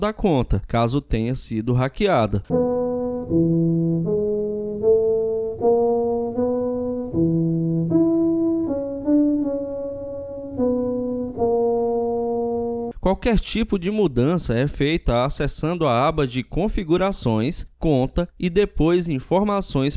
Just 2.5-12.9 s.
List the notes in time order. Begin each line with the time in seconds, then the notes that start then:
2.50 B3
3.30 E3
4.05 G#3
4.81 A3
5.61 A#3
6.35 B3
7.13 E3
7.90 E4
8.66 C#4
9.04 D4
9.42 C#4
10.57 B3
11.37 A#3